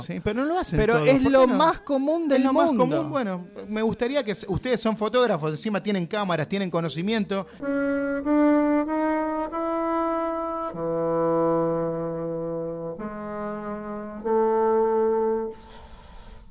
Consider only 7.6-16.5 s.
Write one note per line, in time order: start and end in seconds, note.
7.60 8.23 C#4
8.23 8.86 D4
8.86 9.49 D#4
9.51 10.73 E4
10.73 12.95 E3
12.98 14.23 G#3
14.23 15.49 A3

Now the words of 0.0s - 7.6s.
Sí, pero no lo hacen Pero todos. es ¿Por lo qué no? más común del es lo más mundo. común. Bueno, me gustaría que ustedes son fotógrafos, encima tienen cámaras, tienen conocimiento,